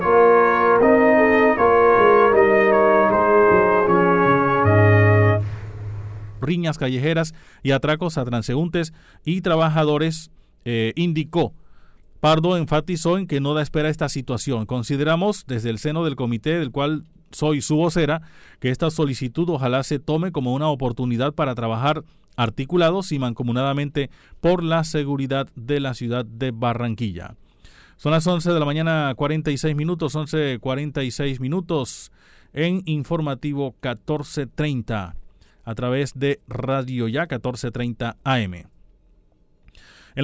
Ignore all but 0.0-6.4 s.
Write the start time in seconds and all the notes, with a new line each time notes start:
0.00 A#3 F4 A#4 C#5
0.79 C4 D#4 D#5
1.17 A4
1.57 A#3 F4 A#4 C#5
1.97 G#3
2.31 G3 D#4 D#5
2.72 C#5
3.09 G#3 G#4 C5
3.50 F#3
3.86 F3 C#4 C#5
4.25 C#3
4.63 G#2 D#5